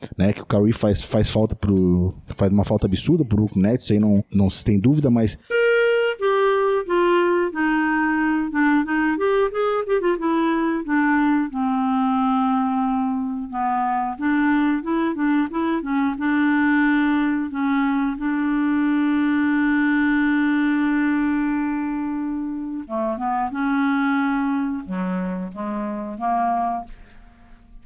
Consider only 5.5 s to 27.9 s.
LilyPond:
\new Staff \with { instrumentName = "clarinet" } { \time 4/4 \tempo 4 = 90 ais'4 g'4 f'4 dis'4~ | dis'8 d'8 dis'8 g'8 gis'8 g'16 f'16 e'4 | d'4 c'2. | b4 d'4 e'8 d'8 e'8 cis'8 |
d'2 cis'4 d'4~ | d'1~ | d'2 a8 b8 cis'4~ | cis'4 fis4 gis4 ais4 | }